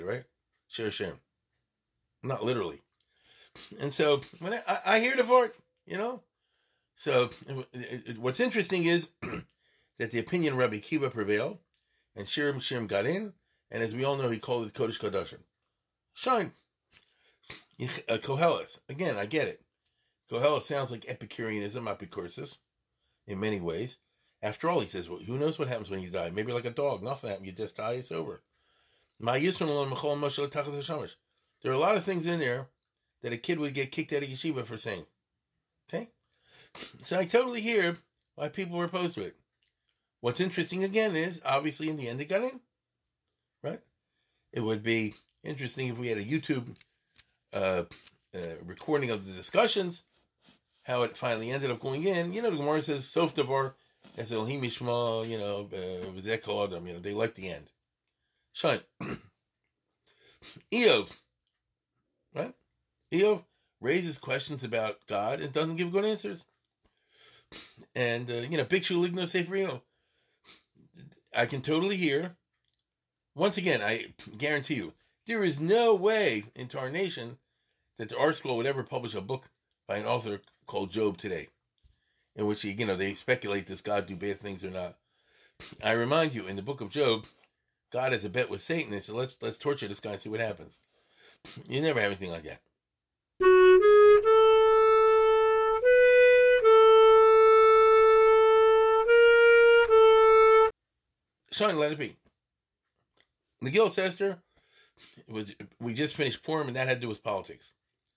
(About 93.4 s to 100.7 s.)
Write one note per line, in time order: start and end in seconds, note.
93.40 93.79 F#4
93.79 94.19 G#4
94.23 95.81 A4
95.81 96.62 B4
96.62 99.05 A4
99.05 99.86 A#4
99.88 100.69 A4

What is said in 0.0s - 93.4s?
it, right? Sher Hashem. Not literally. And so, when I, I, I hear the part, you know? So, it, it, what's interesting is that the opinion of Rabbi Akiva prevailed, and Shir HaShirim got in, and as we all know, he called it Kodesh Kodashim. Shine. Uh, Koheles. Again, I get it. Koheles sounds like Epicureanism, Apikorsus, in many ways. After all, he says, well, who knows what happens when you die? Maybe like a dog, nothing happens. You just die, it's over. There are a lot of things in there that a kid would get kicked out of yeshiva for saying. Okay? So I totally hear why people were opposed to it. What's interesting again is, obviously, in the end, it got in. Right? It would be interesting if we had a YouTube uh, uh, recording of the discussions, how it finally ended up going in. You know, the Gemara says, Sof Devar, as Elohim Yishma, you know, uh, Adam, you know, they like the end. Shine. Iyov? Iyov raises questions about God and doesn't give good answers. And, uh, you know, Bhikshu Ligno Seferino. I can totally hear. Once again, I guarantee you, there is no way into our nation that the ArtScroll would ever publish a book by an author called Job today, in which you know they speculate does God do bad things or not. I remind you, in the book of Job, God has a bet with Satan, and so let's let's torture this guy and see what happens. You never have anything like that.